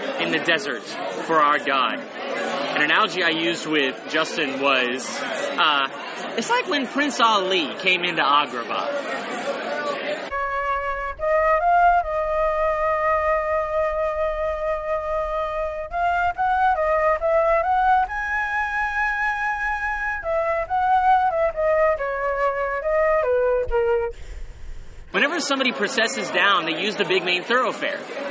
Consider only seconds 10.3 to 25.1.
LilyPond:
\new Staff \with { instrumentName = "flute" } { \time 4/4 \tempo 4 = 139 cis''2 dis''4 f''4 | dis''1~ | dis''1~ | dis''4 f''4 fis''4 dis''4 |
e''4 fis''4 gis''2~ | gis''2. e''4 | fis''4. e''8 dis''4 cis''4~ | cis''4 dis''4 b'4 ais'4 | }